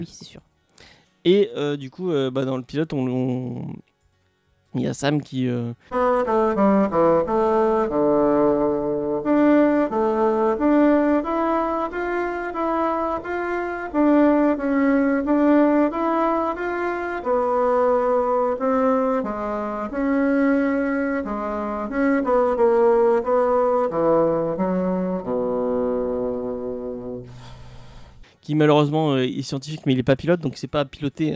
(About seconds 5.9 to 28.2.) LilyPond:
\new Staff \with { instrumentName = "bassoon" } { \time 4/4 \tempo 4 = 90 b8 a8 g8 e8 a4 d4~ | d4 d'4 a4 d'4 | e'4 f'4 e'4 f'4 | d'4 cis'4 d'4 e'4 |
f'4 b2 c'4 | gis4 cis'2 gis4 | cis'8 b8 ais4 b4 e4 | fis4 b,2. | }